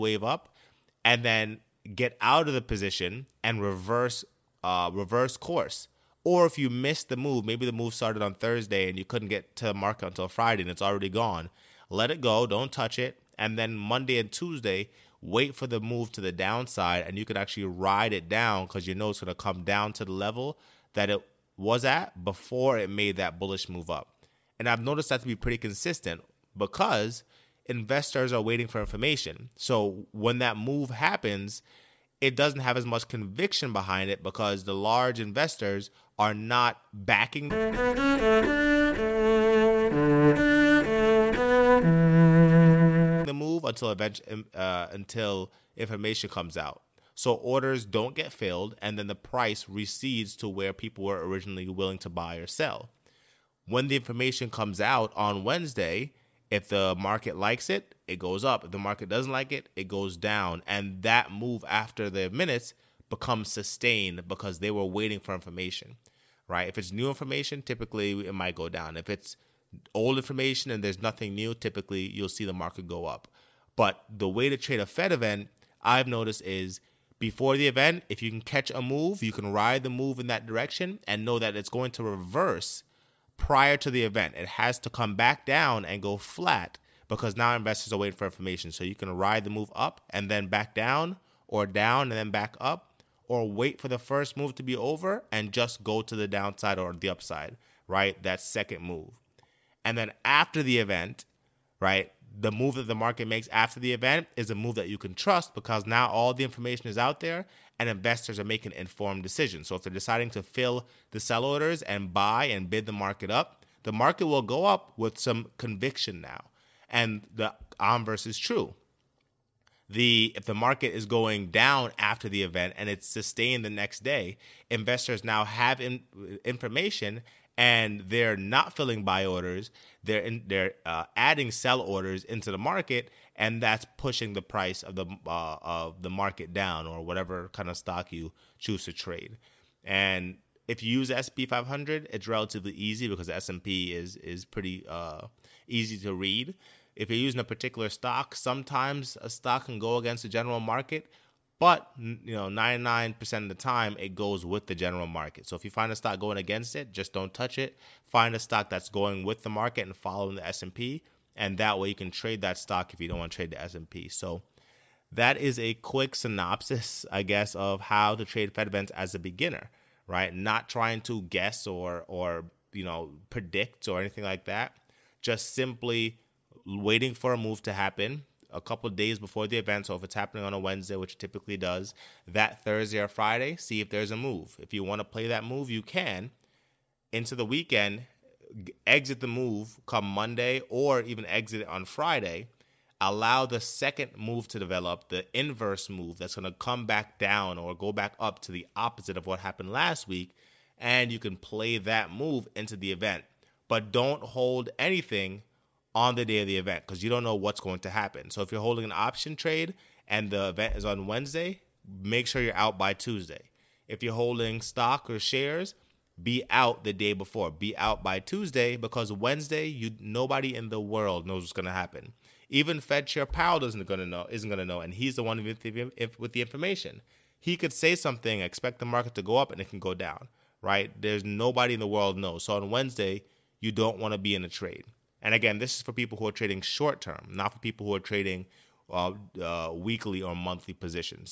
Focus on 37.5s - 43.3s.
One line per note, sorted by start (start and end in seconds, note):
37.50 37.73 A3
37.75 37.97 B3
37.97 38.19 C#4
38.19 38.43 A3
38.45 38.93 D4
38.96 39.91 A3
39.91 40.36 D3
40.36 40.84 D4
40.84 41.32 A3
41.36 41.82 B3
41.82 43.25 E3